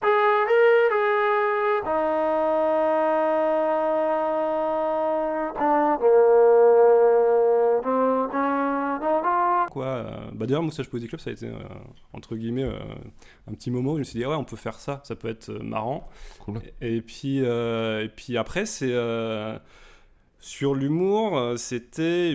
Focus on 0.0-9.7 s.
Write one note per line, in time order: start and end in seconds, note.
0.02 0.47 G#4
0.47 0.90 A#4
0.90 1.82 G#4
1.85 5.54 D#4
5.58 5.99 D4
5.99 7.83 A#3
7.83 8.29 C4
8.31 9.00 C#4
9.00 9.23 D#4
9.23 9.68 F4